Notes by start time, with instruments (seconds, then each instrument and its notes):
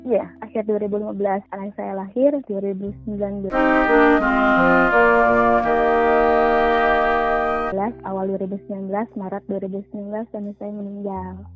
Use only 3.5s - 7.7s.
3.50 bassoon C4, clarinet D#4, oboe G4, flute D#5
3.86 bassoon A#3, clarinet D4
4.18 bassoon G#3, clarinet C4, oboe F4
4.55 bassoon F3
4.91 bassoon A#3, clarinet A#3, flute D5
5.25 bassoon A#2
5.63 bassoon D#3, oboe G4, flute D#5